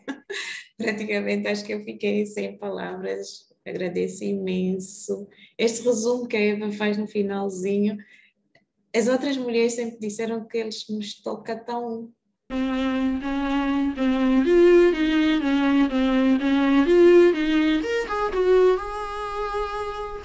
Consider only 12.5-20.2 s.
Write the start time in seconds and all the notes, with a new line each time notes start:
12.50 C4
13.21 C#4
13.96 C4
14.45 F4
14.92 D#4
15.40 C#4
15.89 C4
16.40 C#4
16.86 F4
17.33 D#4
17.83 A#4
18.08 G#4
18.32 F#4
18.77 G#4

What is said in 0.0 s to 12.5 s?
praticamente acho que eu fiquei sem palavras. Agradeço imenso. Este resumo que a Eva faz no finalzinho as outras mulheres sempre disseram que eles nos toca tão